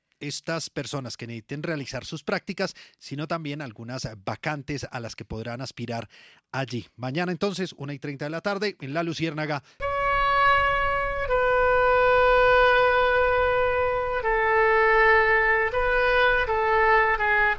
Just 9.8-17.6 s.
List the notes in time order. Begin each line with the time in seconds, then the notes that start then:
9.80 C#5
11.28 B4
14.23 A4
15.72 B4
16.47 A4
17.18 G#4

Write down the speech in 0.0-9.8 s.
estas personas que necesiten realizar sus prácticas, sino también algunas vacantes a las que podrán aspirar allí. Mañana entonces, 1 y 30 de la tarde, en La Luciérnaga,